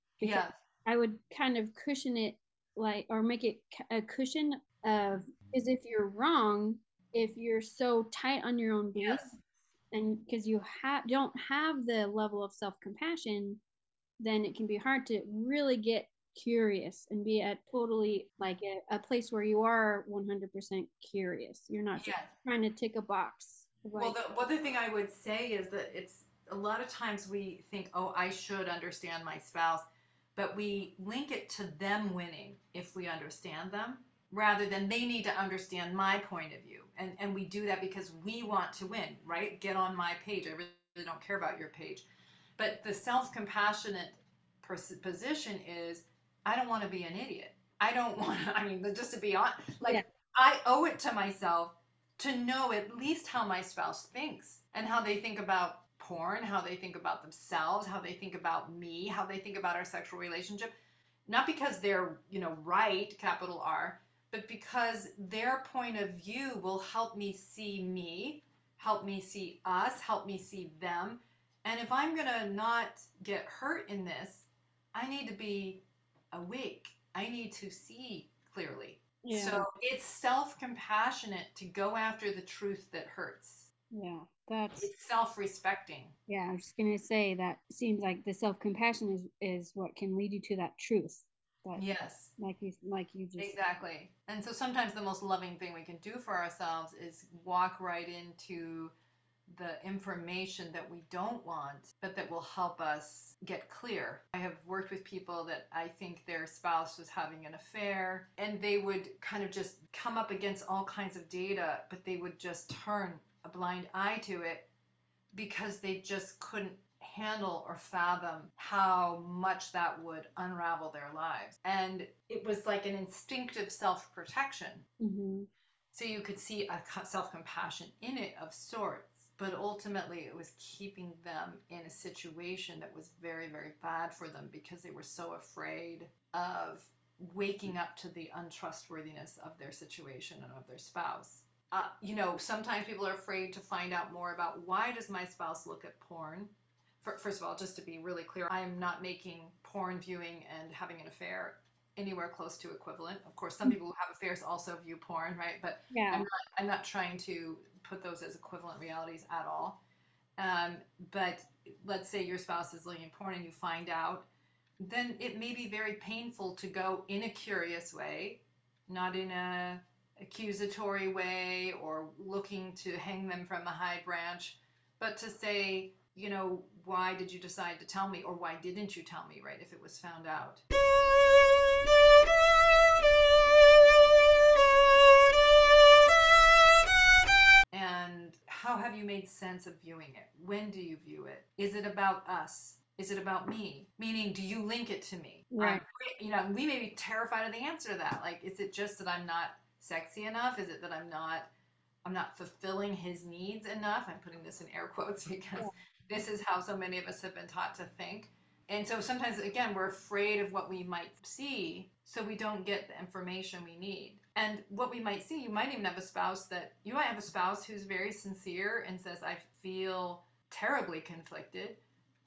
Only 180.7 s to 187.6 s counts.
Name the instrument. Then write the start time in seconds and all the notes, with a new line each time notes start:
violin
180.71 C#5
181.86 D5
182.26 E5
183.02 D5
184.55 C#5
185.32 D5
186.08 E5
186.86 F#5
187.27 G5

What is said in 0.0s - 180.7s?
Yes. I would kind of cushion it like, or make it a cushion of, is if you're wrong, if you're so tight on your own beliefs, yes. and because you have don't have the level of self compassion, then it can be hard to really get curious and be at totally like a, a place where you are 100% curious. You're not just trying to tick a box. Well, the other thing I would say is that it's a lot of times we think, oh, I should understand my spouse, but we link it to them winning if we understand them rather than they need to understand my point of view. And, and we do that because we want to win, right? Get on my page. I really don't care about your page. But the self compassionate position is I don't want to be an idiot. I don't want to, I mean, just to be honest, like Yeah. I owe it to myself to know at least how my spouse thinks and how they think about porn, how they think about themselves, how they think about me, how they think about our sexual relationship. Not because they're, you know, right, capital R, but because their point of view will help me see me, help me see us, help me see them. And if I'm going to not get hurt in this, I need to be awake. I need to see clearly. Yeah. So it's self compassionate to go after the truth that hurts. yeah. That's It's self respecting. yeah, I was just gonna say that seems like the self compassion is is what can lead you to that truth. That Yes, like you like you just exactly. And so sometimes the most loving thing we can do for ourselves is walk right into the information that we don't want, but that will help us get clear. I have worked with people that I think their spouse was having an affair, and they would kind of just come up against all kinds of data, but they would just turn a blind eye to it because they just couldn't handle or fathom how much that would unravel their lives. And it was like an instinctive self protection. Mhm. So you could see a self compassion in it of sorts, but ultimately it was keeping them in a situation that was very, very bad for them because they were so afraid of waking up to the untrustworthiness of their situation and of their spouse. Uh, you know, sometimes people are afraid to find out more about why does my spouse look at porn. First of all, just to be really clear, I am not making porn viewing and having an affair anywhere close to equivalent. Of course, some people who have affairs also view porn, right? But Yeah. I'm not I'm not trying to put those as equivalent realities at all. Um, but let's say your spouse is looking at porn and you find out, then it may be very painful to go in a curious way, not in a accusatory way or looking to hang them from a high branch, but to say, you know, why did you decide to tell me or why didn't you tell me, right, if it was found out?